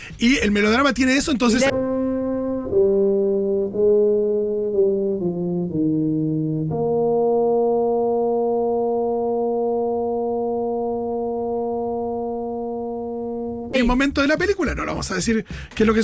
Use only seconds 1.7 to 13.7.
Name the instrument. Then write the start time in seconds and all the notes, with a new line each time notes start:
tuba
1.70 C4
2.70 G3
3.73 G#3
4.73 G3
5.20 F3
5.70 D#3
6.70 A#3